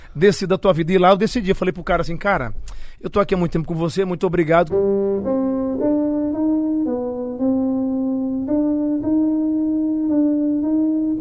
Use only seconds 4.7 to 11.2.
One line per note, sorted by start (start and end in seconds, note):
4.70 5.23 G3
5.24 5.78 C4
5.80 6.33 D4
6.33 6.85 D#4
6.85 7.38 B3
7.38 8.46 C4
8.47 9.01 D4
9.02 10.09 D#4
10.09 10.62 D4
10.62 11.16 D#4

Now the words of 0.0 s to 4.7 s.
Decida da tua vida. E lá eu decidi. Eu falei pro cara assim, cara, eu tô aqui há muito tempo com você, muito obrigado.